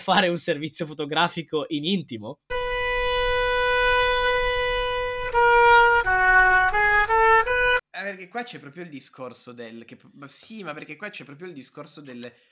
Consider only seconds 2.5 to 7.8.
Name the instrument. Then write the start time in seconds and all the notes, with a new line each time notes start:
oboe
2.50 B4
5.33 A#4
6.04 F#4
6.72 G#4
7.08 A4
7.45 B4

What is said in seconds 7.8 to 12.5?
Eh, perché qua c'è proprio il discorso del... Che, ma sì, ma perché qua c'è proprio il discorso del